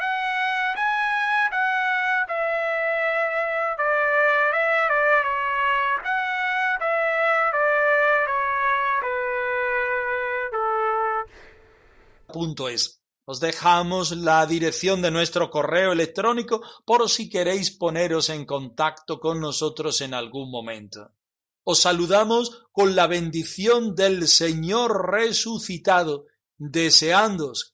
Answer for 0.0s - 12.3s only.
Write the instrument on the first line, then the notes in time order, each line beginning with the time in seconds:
trumpet
0.00 F#5
0.75 G#5
1.51 F#5
2.28 E5
3.77 D5
4.52 E5
4.89 D5
5.23 C#5
6.04 F#5
6.80 E5
7.52 D5
8.26 C#5
9.02 B4
10.52 A4